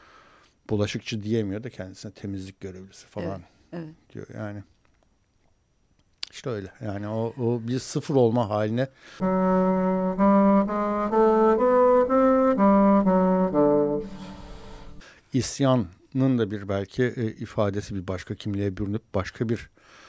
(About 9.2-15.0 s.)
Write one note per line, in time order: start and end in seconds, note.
9.20 10.16 F#3
10.16 10.64 G3
10.66 11.10 G#3
11.10 11.56 A3
11.56 12.04 B3
12.08 12.56 C4
12.56 13.04 G3
13.04 13.50 F#3
13.50 13.98 D3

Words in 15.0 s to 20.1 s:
isyanın da bir belki e, ifadesi bir başka kimliğe bürünüp başka bir